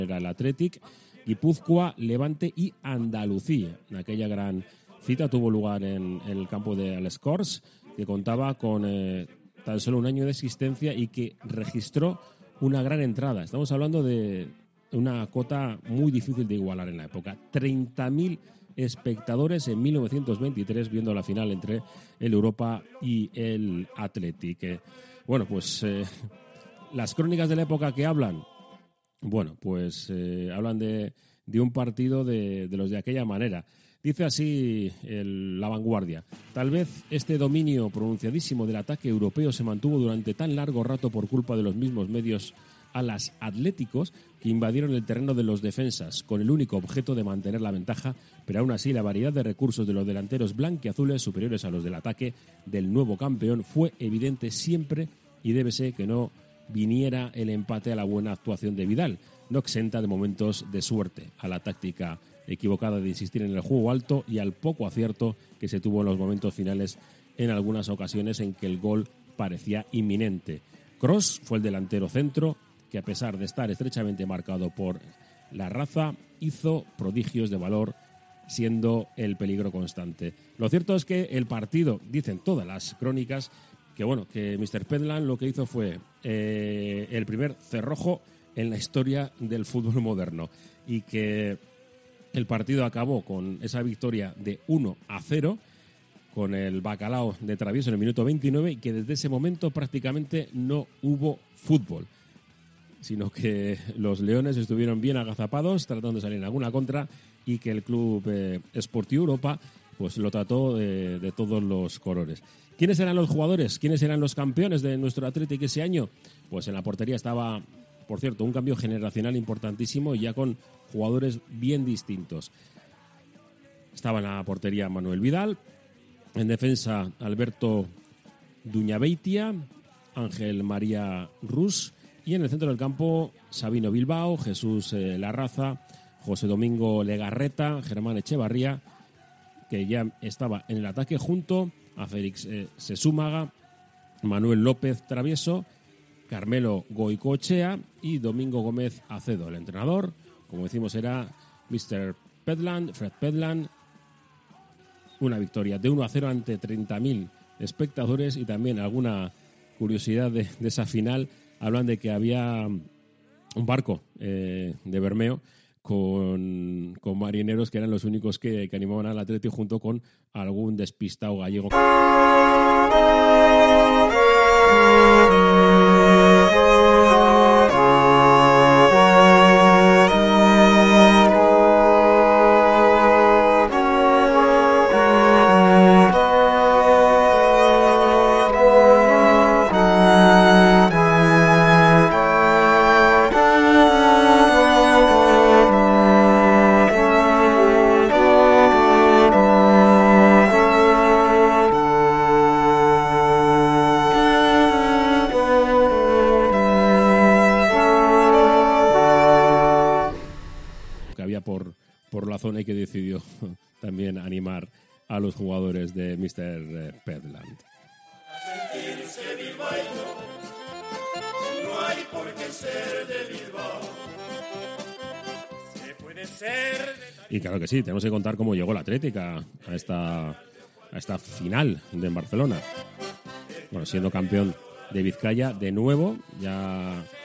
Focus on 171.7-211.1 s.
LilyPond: <<
  \new Staff \with { instrumentName = "violin" } { \time 4/4 \tempo 4 = 50 cis''4 dis''4 f''4 dis''4~ | dis''4 cis''2 dis''4 | b'2 cis''2 | dis''2 e''4 fis''4 |
gis''4 g''4 fis''2 | e''2 d''4 e''4~ | e''4 fis''2.~ | fis''4 e''4. d''4. | }
  \new Staff \with { instrumentName = "saxophone" } { \time 4/4 gis'2 cis''2 | c''4 gis'4 ais'2 | gis'2 fis'8 gis'8 ais'4 | b'2. a'4 |
gis'4 cis''4 a'4 b'4~ | b'4 a'8 g'8 fis'4 b'4 | a'1 | b'2 a'2 | }
  \new Staff \with { instrumentName = "trombone" } { \time 4/4 f'4 dis'4 ais'2 | gis'8 fis'8 f'4 fis'4 dis'4~ | dis'2 cis'4 fis'4~ | fis'2 b8 cis'8 dis'4 |
e'2 d'2~ | d'4 cis'4 d'2 | cis'4 d'2.~ | d'2 cis'4 fis'4 | }
  \new Staff \with { instrumentName = "cello" } { \time 4/4 cis'4 c'4 ais8 gis8 fis4 | gis4 cis4 fis4 g4 | gis2 ais4 gis8 fis8 | b4 a4 gis4 fis4 |
e4 a4 d'8 cis'8 b8 a8 | g4 a4 b8 a8 g4 | a4 d2 d'8 cis'8 | b8 a8 g4 a4 d4 | }
>>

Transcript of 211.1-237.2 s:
que había por, por la zona y que decidió también animar a los jugadores de Mr. Y claro que sí, tenemos que contar cómo llegó la Atlética a esta a esta final de Barcelona. Bueno, siendo campeón de Vizcaya de nuevo, ya